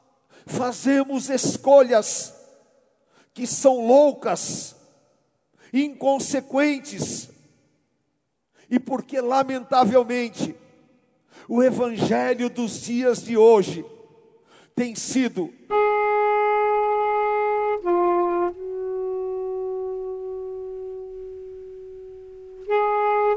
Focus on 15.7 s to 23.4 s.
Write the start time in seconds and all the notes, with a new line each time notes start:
15.70 G#4
17.81 F4
18.50 F#4
22.66 G#4